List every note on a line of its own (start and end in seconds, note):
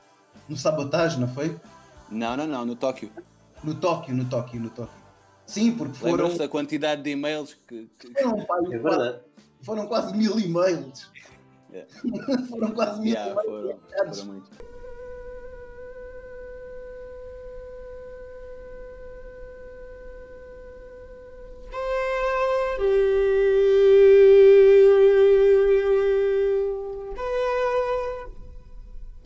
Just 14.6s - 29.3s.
14.60 21.69 B4
21.72 22.78 C5
22.78 27.14 G4
27.16 28.25 B4